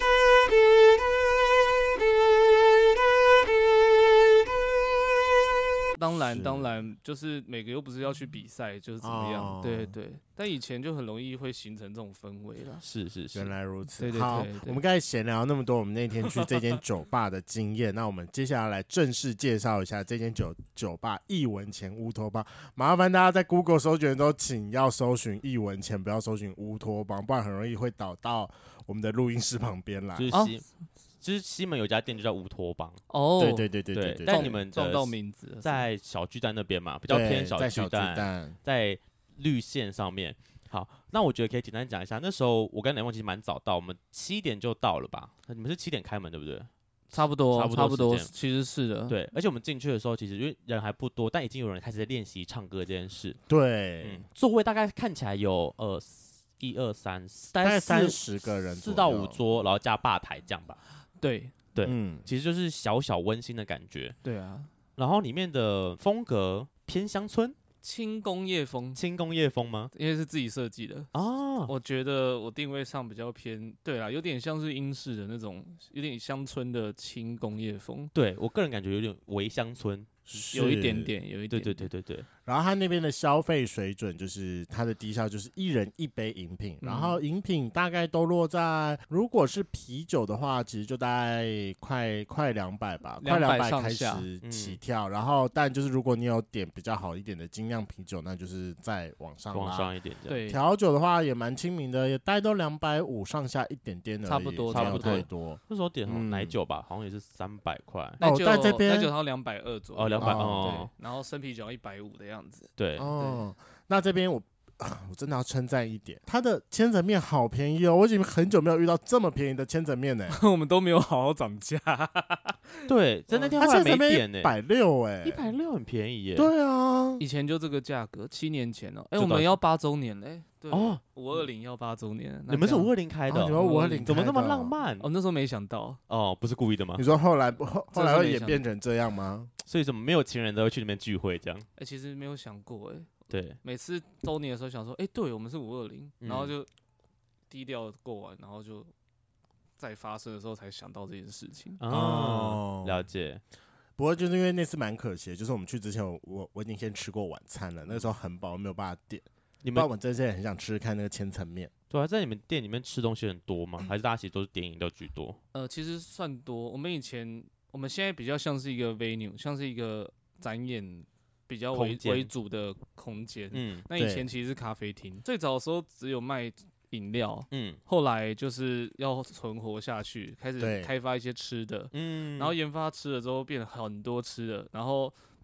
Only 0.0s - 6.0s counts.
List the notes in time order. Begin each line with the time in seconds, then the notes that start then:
0.00 B4
0.50 A4
0.98 B4
1.99 A4
2.95 B4
3.46 A4
4.46 B4